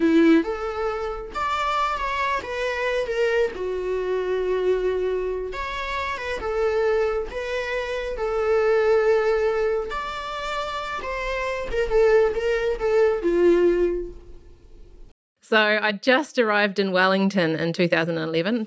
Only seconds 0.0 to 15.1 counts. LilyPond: \new Staff \with { instrumentName = "viola" } { \time 4/4 \tempo 4 = 136 e'4 a'2 d''4~ | d''8 cis''4 b'4. ais'4 | fis'1~ | fis'8 cis''4. b'8 a'4.~ |
a'8 b'2 a'4.~ | a'2~ a'8 d''4.~ | d''4 c''4. ais'8 a'4 | ais'4 a'4 f'2 | }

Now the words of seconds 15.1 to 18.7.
So, I just arrived in Wellington in 2011.